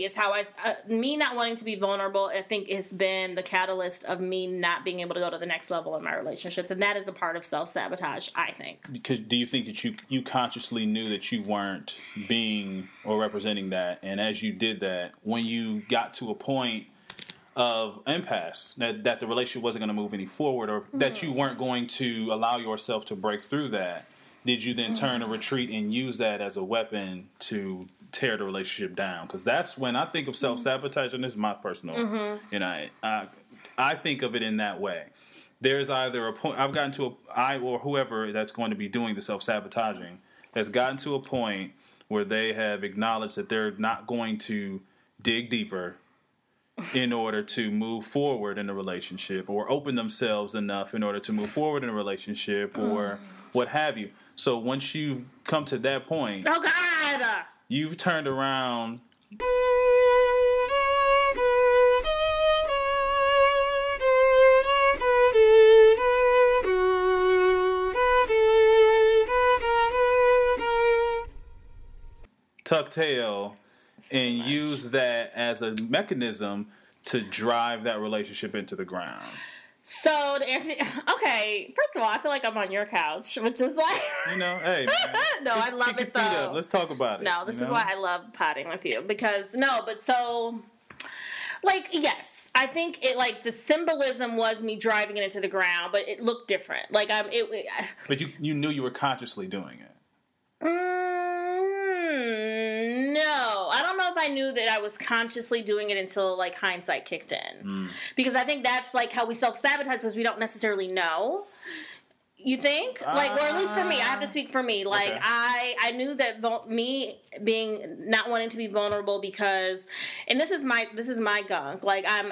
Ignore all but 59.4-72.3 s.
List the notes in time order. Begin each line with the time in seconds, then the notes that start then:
59.40 B4
60.68 C#5
61.36 B4
62.04 D#5
62.67 C#5
63.99 C5
64.63 C#5
65.00 B4
65.33 A4
65.97 B4
66.64 F#4
67.94 B4
68.27 A4
69.27 B4
69.60 A#4
69.91 B4
70.58 A#4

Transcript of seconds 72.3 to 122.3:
tuck tail, and much. use that as a mechanism to drive that relationship into the ground. So to answer, okay. First of all, I feel like I'm on your couch, which is like, You know, hey, man, no, I love it feet up. though. Let's talk about it. No, this you is know? why I love potting with you because no, but so like yes, I think it like the symbolism was me driving it into the ground, but it looked different. Like I'm it. it But you you knew you were consciously doing it. Mm, no, I don't know if I knew that I was consciously doing it until like hindsight kicked in, Mm. because I think that's like how we self sabotage because we don't necessarily know. You think, like, or at least for me, I have to speak for me. Like, Okay. I I knew that vul- me being not wanting to be vulnerable because, and this is my this is my gunk. Like, I'm